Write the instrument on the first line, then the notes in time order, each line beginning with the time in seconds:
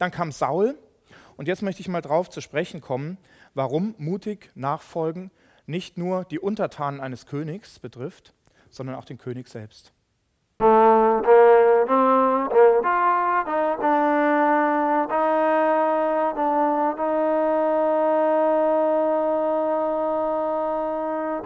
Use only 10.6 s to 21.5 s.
trombone
10.60 A3
11.24 A#3
11.86 C4
12.51 A#3
12.83 F4
13.46 D#4
13.81 D4
15.10 D#4
16.35 D4
16.97 D#4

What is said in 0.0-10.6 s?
Dann kam Saul. Und jetzt möchte ich mal drauf zu sprechen kommen, warum mutig nachfolgen nicht nur die Untertanen eines Königs betrifft, sondern auch den König selbst.